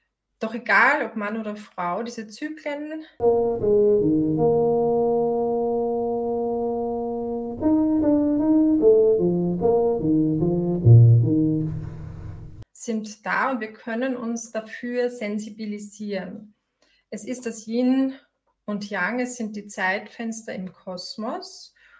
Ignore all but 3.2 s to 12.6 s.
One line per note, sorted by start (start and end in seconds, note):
3.20 3.60 A#3
3.61 4.00 G#3
4.00 4.37 D#3
4.37 7.57 A#3
7.61 8.01 D#4
8.02 8.39 D4
8.39 8.79 D#4
8.80 9.18 A3
9.18 9.58 F3
9.61 9.99 A#3
9.99 10.39 D#3
10.40 10.80 F3
10.84 11.22 A#2
11.22 11.62 D#3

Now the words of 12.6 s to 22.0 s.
sind da und wir können uns dafür sensibilisieren. Es ist das Yin und Yang, es sind die Zeitfenster im Kosmos